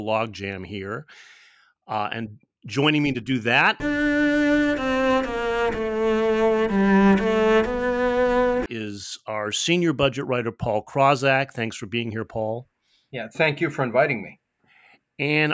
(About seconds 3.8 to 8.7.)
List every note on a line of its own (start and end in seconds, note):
3.80 4.77 D4
4.77 5.24 C4
5.24 5.72 A#3
5.73 6.69 A3
6.69 7.17 G3
7.19 7.64 A3
7.64 8.61 B3